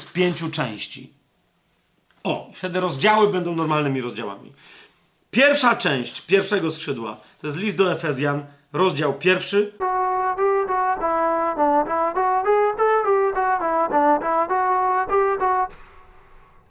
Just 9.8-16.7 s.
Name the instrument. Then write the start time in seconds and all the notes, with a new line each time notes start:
trombone
9.80 F#4
10.37 G4
10.67 F#4
11.00 E4
11.56 D4
11.86 E4
12.15 F#4
12.44 G#4
12.78 A4
13.04 G4
13.35 F#4
13.60 E4
13.91 D4
14.21 E4
14.49 F#4
15.09 G4
15.40 F#4